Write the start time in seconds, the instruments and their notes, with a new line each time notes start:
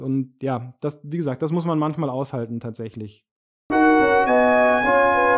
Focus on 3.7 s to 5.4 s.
3.70 tuba D#4, trombone F#4, horn A#4, trumpet F#5
4.00 tuba C#4
4.26 tuba B3, horn D#5, trumpet G#5
4.83 tuba C#4, trombone F4, horn C#5
5.13 horn B4